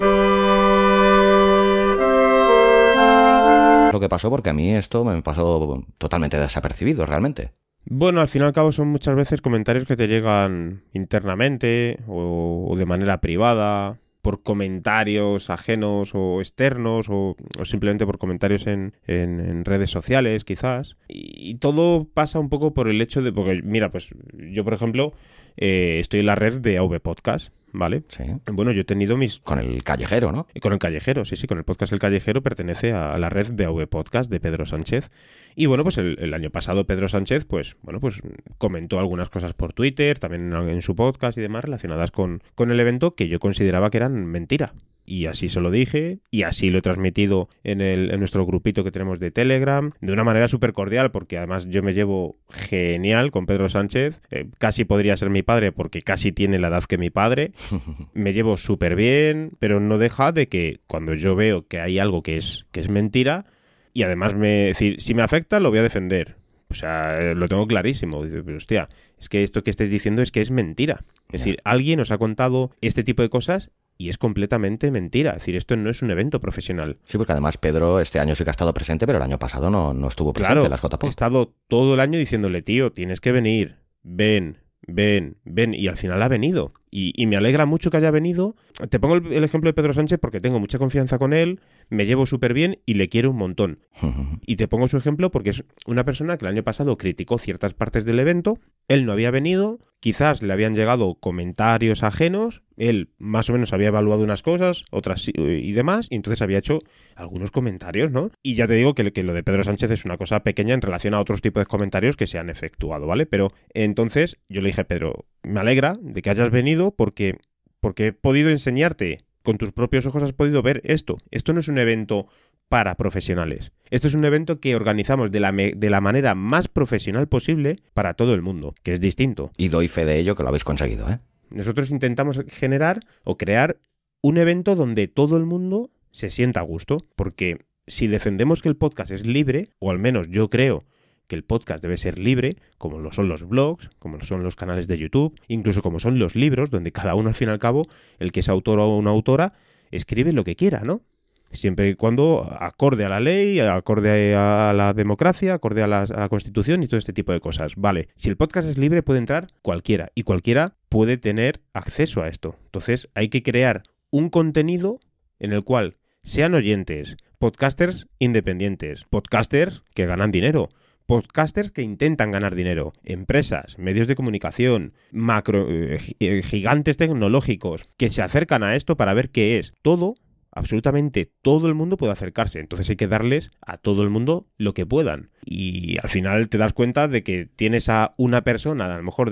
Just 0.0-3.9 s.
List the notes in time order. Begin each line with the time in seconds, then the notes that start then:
0.00 G3 G4 B4 D5
1.97 C4 C5 E5
2.46 A#3
2.93 A3 C4 F5
3.42 D4